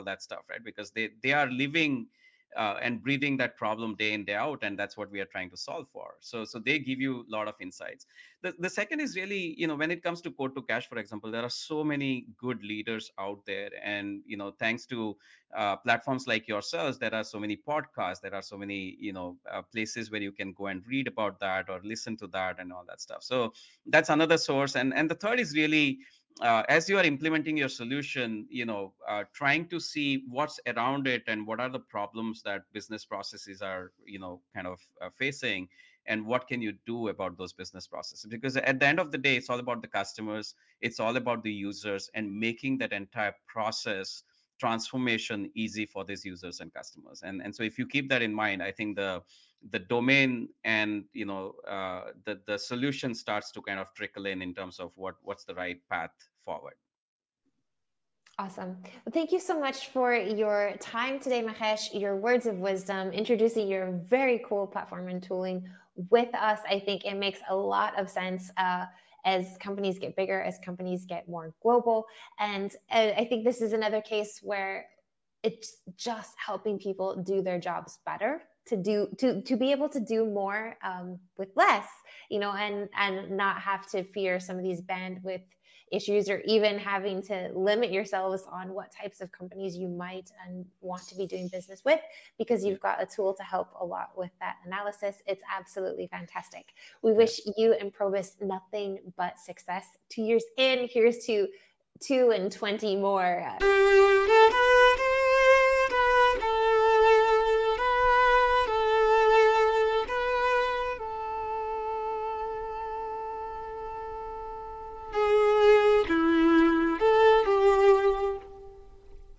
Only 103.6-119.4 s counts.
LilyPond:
\new Staff \with { instrumentName = "violin" } { \time 4/4 \tempo 4 = 130 g'4. a'8 b'4 c''4~ | c''4 b'4 a'2~ | a'4 b'2 a'4~ | a'2 b'2 |
a'1~ | a'1~ | a'4 gis'2 e'4~ | e'4 a'4 g'2 | }